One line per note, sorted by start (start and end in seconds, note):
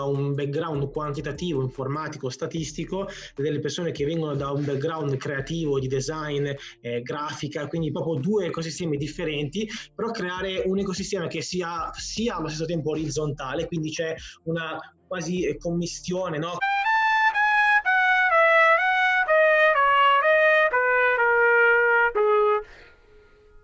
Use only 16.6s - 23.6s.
16.60 16.84 G5
16.84 17.32 A5
17.33 17.81 G#5
17.84 18.30 F#5
18.30 18.77 E5
18.77 19.25 F#5
19.27 19.74 D#5
19.74 20.22 C#5
20.22 20.70 D#5
20.71 21.18 B4
21.18 22.14 A#4
22.15 22.63 G#4